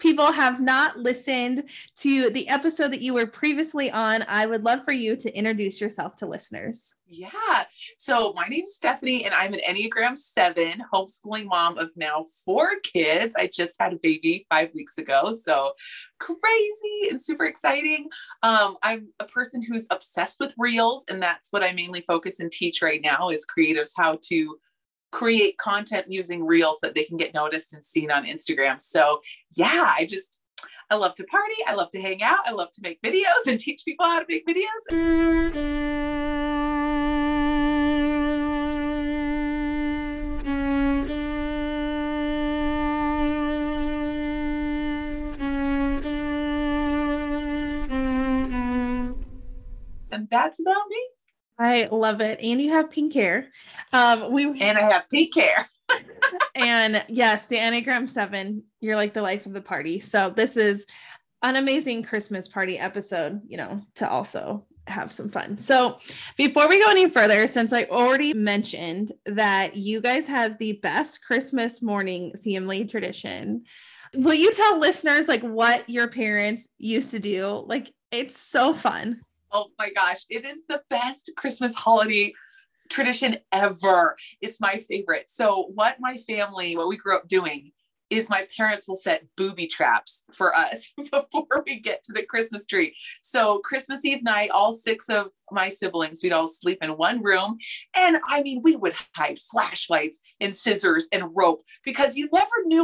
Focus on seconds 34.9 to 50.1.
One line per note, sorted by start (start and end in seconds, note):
34.90 35.52 E4
35.52 40.44 D4
40.44 41.06 C#4
41.07 45.38 D4
45.38 46.00 C#4
46.03 47.88 D4
47.88 48.50 C4
48.50 49.12 B3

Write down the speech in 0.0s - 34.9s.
people have not listened to the episode that you were previously on, I would love for you to introduce yourself to listeners. Yeah. So my name's Stephanie, and I'm an Enneagram 7 homeschooling mom of now four kids. I just had a baby five weeks ago. So crazy and super exciting. Um, I'm a person who's obsessed with reels, and that's what I mainly focus and teach right now is creatives how to create content using reels that they can get noticed and seen on Instagram. So yeah, I just I love to party. I love to hang out. I love to make videos and teach people how to make videos.